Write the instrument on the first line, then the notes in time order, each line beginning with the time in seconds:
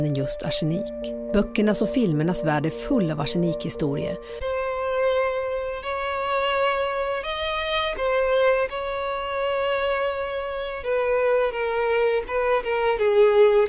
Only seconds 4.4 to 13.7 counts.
violin
4.41 C5
5.83 C#5
7.23 D#5
7.97 C5
8.69 C#5
10.83 B4
11.51 A#4
12.27 B4
12.63 A#4
12.98 G#4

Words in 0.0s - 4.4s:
än just arsenik. Böckernas och filmernas värld är full av arsenikhistorier.